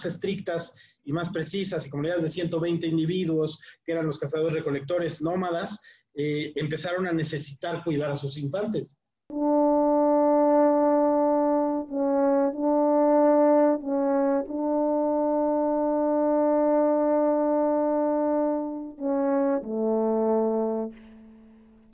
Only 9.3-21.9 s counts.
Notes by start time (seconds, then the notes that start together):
9.30 D4
11.88 C#4
12.52 D4
13.80 C#4
14.47 D4
18.97 C#4
19.63 A3